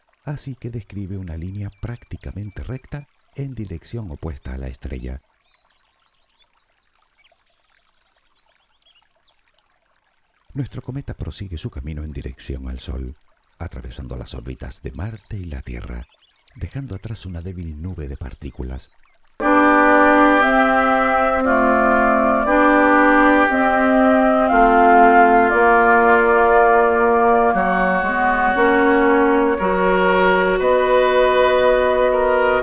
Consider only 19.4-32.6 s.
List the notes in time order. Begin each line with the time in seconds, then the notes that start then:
19.40 B3 D4 G4 D5
20.41 C4 E5
21.43 A3 F4 D5
22.44 B3 D4 G4
23.49 C4 D#5
24.48 A3 F4 F5
25.50 A#3 D5
27.54 F#3 F#4 C#5
28.02 G#3 B3
28.55 A#3 C#4
29.58 F#3 F#4 A#4
30.59 B3 B4 D#5
32.12 A#4